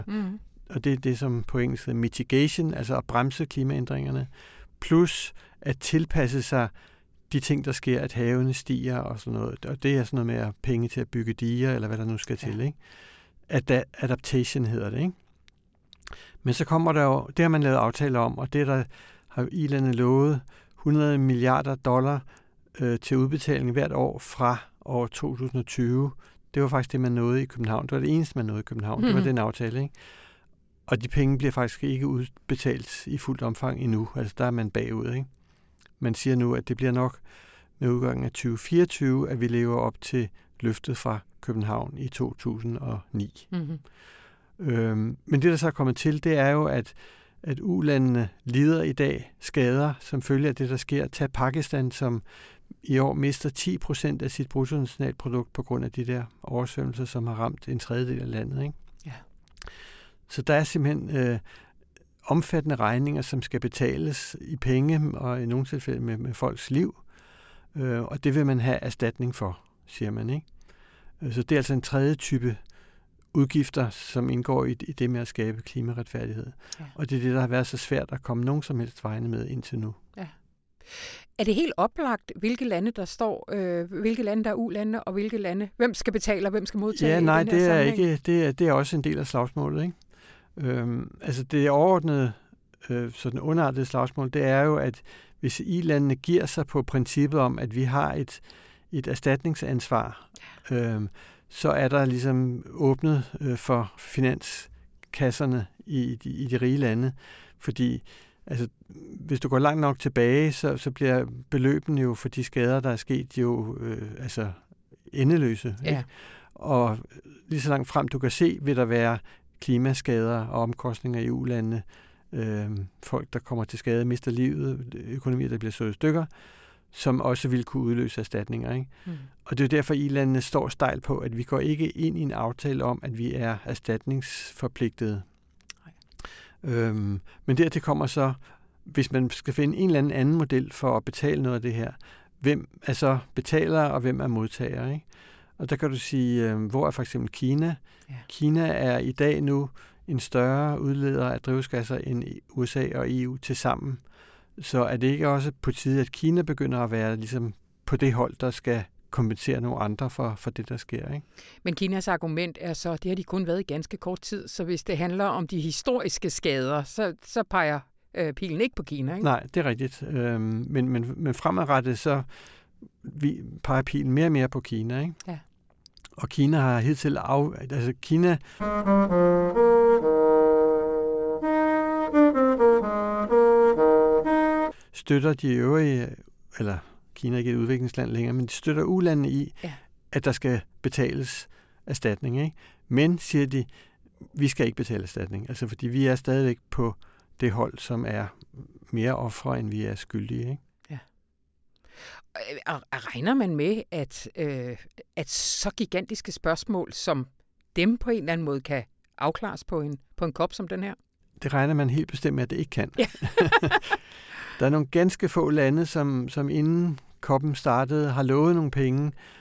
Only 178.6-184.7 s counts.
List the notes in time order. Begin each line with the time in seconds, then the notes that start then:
178.60 G#3
178.84 G3
179.08 F3
179.53 A#3
180.00 D#3
181.40 D#4
182.12 D4
182.33 C4
182.58 A#3
182.80 G#3
183.28 A#3
183.75 D#3
184.24 D#4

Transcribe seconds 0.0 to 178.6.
Øh, mm. Og det er det, som på engelsk hedder mitigation, altså at bremse klimaændringerne, plus at tilpasse sig de ting, der sker, at havene stiger og sådan noget, og det er sådan noget med at penge til at bygge diger, eller hvad der nu skal ja. til, ikke? Ad- adaptation hedder det, ikke? Men så kommer der jo, det har man lavet aftaler om, og det der har Irland lovet 100 milliarder dollar øh, til udbetaling hvert år fra år 2020. Det var faktisk det, man nåede i København. Det var det eneste, man nåede i København. Mm. Det var mhm. den aftale, ikke? Og de penge bliver faktisk ikke udbetalt i fuldt omfang endnu. Altså der er man bagud, ikke? Man siger nu, at det bliver nok med udgangen af 2024, at vi lever op til løftet fra København i 2009. Mm-hmm. Øhm, men det, der så er kommet til, det er jo, at, at ulandene lider i dag skader, som følge af det, der sker. Tag Pakistan, som i år mister 10 procent af sit bruttonationalprodukt på grund af de der oversvømmelser, som har ramt en tredjedel af landet. Ikke? Ja. Så der er simpelthen øh, omfattende regninger, som skal betales i penge og i nogle tilfælde med, med folks liv. Øh, og det vil man have erstatning for, siger man. ikke. Øh, så det er altså en tredje type udgifter, som indgår i, i det med at skabe klimaretfærdighed. Ja. Og det er det, der har været så svært at komme nogen som helst vegne med indtil nu. Ja. Er det helt oplagt, hvilke lande der står, øh, hvilke lande der er ulande, og hvilke lande, hvem skal betale og hvem skal modtage? Ja, nej, det er ikke, det er, det er også en del af slagsmålet, ikke? Øhm, altså det overordnede, øh, sådan underartede slagsmål, det er jo, at hvis i-landene giver sig på princippet om, at vi har et, et erstatningsansvar, øh, så er der ligesom åbnet øh, for finanskasserne i, i, i de rige lande, fordi altså, hvis du går langt nok tilbage, så, så bliver beløbene jo for de skader, der er sket, jo øh, altså endeløse. Ja. Ikke? Og lige så langt frem du kan se, vil der være klimaskader og omkostninger i EU-landene, øh, folk, der kommer til skade, mister livet, økonomier, der bliver slået i stykker, som også vil kunne udløse erstatninger. Ikke? Mm. Og det er derfor, I-landene står stejl på, at vi går ikke ind i en aftale om, at vi er erstatningsforpligtede. Øhm, men dertil kommer så, hvis man skal finde en eller anden anden model for at betale noget af det her, hvem er så betaler, og hvem er modtager? Ikke? Og der kan du sige, øh, hvor er for eksempel Kina? Ja. Kina er i dag nu en større udleder af drivhusgasser end USA og EU til sammen. Så er det ikke også på tide, at Kina begynder at være ligesom på det hold, der skal kompensere nogle andre for, for det, der sker. Ikke? Men Kinas argument er så, det har de kun været i ganske kort tid, så hvis det handler om de historiske skader, så, så peger øh, pilen ikke på Kina. Ikke? Nej, det er rigtigt. Øhm, men, men, men fremadrettet så vi peger pilen mere og mere på Kina. Ikke? Ja. Og Kina har hidtil af, altså Kina